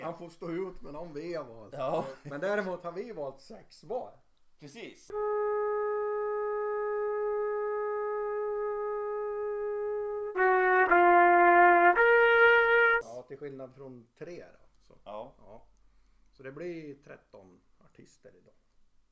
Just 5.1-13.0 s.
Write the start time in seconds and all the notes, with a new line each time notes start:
5.10 G#4
10.34 F#4
10.89 F4
11.96 A#4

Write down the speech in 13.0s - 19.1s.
Ja, till skillnad från tre då. Så, Ja. ja. så det blir 13 artister idag.